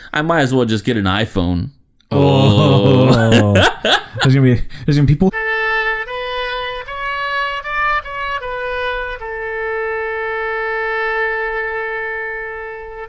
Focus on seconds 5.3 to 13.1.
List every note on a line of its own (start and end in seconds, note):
5.32 6.06 A4
6.06 6.84 B4
6.87 7.63 C#5
7.63 8.02 D5
8.03 8.41 C#5
8.41 9.19 B4
9.20 13.09 A4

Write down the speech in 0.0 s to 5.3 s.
I might as well just get an iPhone. Oh, there's gonna be there's gonna be people.